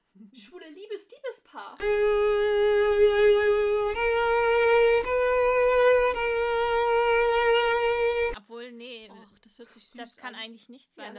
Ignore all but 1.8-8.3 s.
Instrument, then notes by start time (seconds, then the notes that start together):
violin
1.80 G#4
3.94 A#4
5.04 B4
6.14 A#4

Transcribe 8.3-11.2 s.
Obwohl, nee, Och, das hört sich süß das kann an. eigentlich nicht sein, Ja, ne?